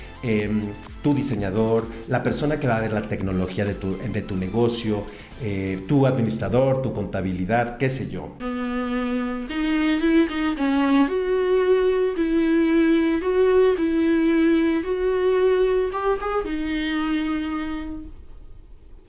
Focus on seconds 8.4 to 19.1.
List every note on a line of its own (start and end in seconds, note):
8.40 9.47 B3
9.49 10.01 D#4
10.01 10.28 E4
10.29 10.56 D#4
10.56 11.08 C#4
11.08 12.15 F#4
12.16 13.21 E4
13.21 13.75 F#4
13.77 14.83 E4
14.83 15.90 F#4
15.92 16.19 G4
16.20 16.45 G#4
16.45 18.05 D#4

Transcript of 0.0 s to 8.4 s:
em, tu diseñador, la persona que va a ver la tecnología de tu, de tu negocio, eh, tu administrador, tu contabilidad, qué sé yo.